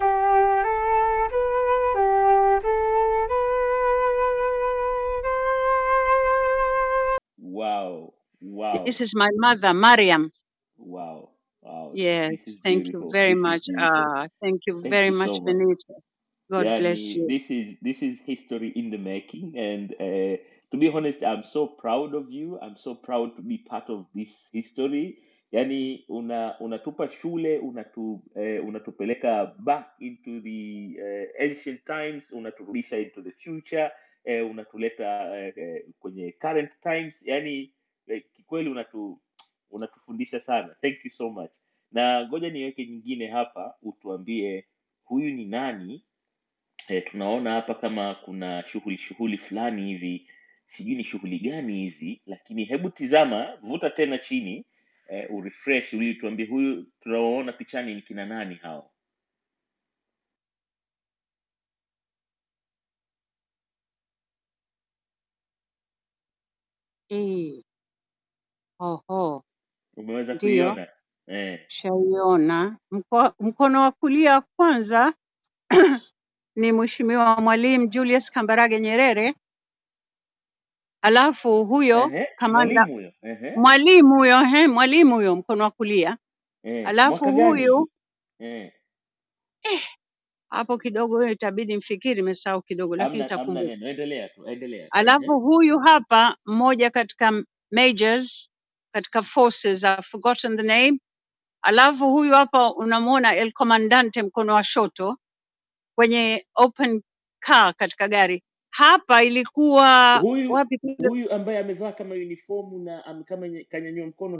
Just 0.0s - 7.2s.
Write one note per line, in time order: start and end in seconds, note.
0.00 0.63 G4
0.63 1.28 A4
1.31 1.94 B4
1.94 2.59 G4
2.63 3.28 A4
3.28 5.23 B4
5.23 7.18 C5